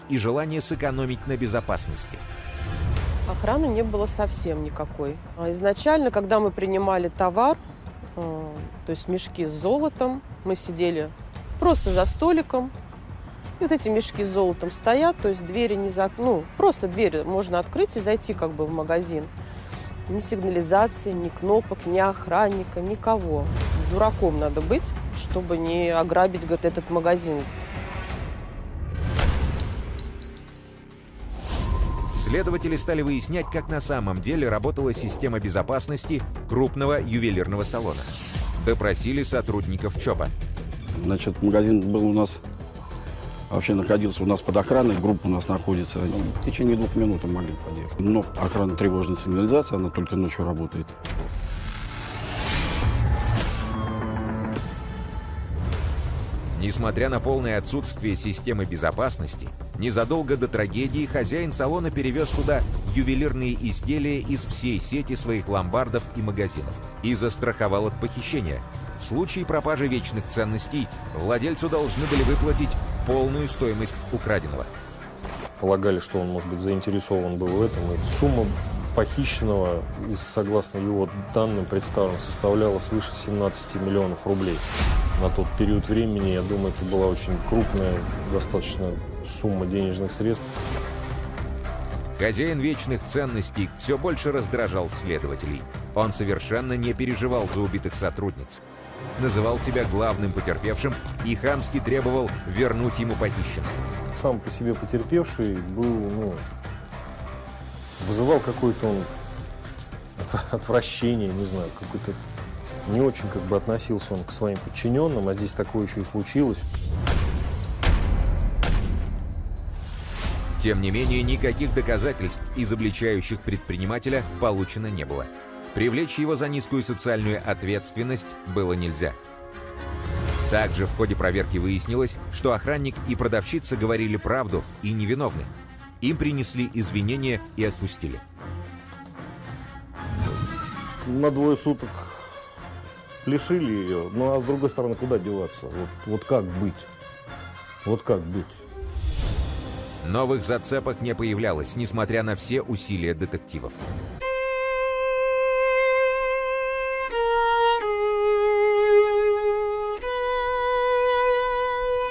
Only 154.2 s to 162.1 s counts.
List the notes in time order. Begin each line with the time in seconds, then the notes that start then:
154.20 C5
157.10 A#4
157.81 G#4
160.02 B4